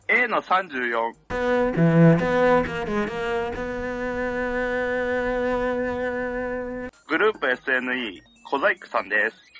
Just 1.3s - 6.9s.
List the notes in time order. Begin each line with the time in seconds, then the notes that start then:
1.30 B3
1.76 E3
2.19 B3
2.66 A#3
2.87 G#3
3.07 A#3
3.55 B3